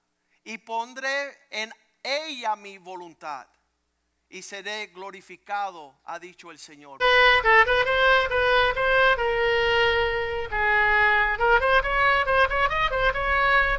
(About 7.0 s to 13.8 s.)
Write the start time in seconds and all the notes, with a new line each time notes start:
7.00 B4
7.43 A4
7.66 B4
7.85 C5
8.30 B4
8.75 C5
9.17 A#4
10.51 G#4
11.39 A#4
11.60 C5
11.83 C#5
12.26 C5
12.49 C#5
12.69 D#5
12.90 C5
13.13 C#5